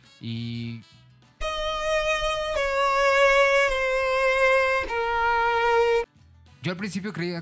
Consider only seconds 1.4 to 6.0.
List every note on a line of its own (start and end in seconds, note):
1.41 2.55 D#5
2.55 3.69 C#5
3.69 4.84 C5
4.88 6.04 A#4